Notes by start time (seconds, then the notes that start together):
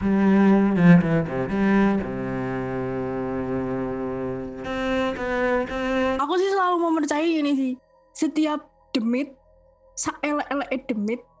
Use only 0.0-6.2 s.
0.01 G3
0.76 F3
1.01 E3
1.27 C3
1.49 G3
2.03 C3
4.65 C4
5.16 B3
5.69 C4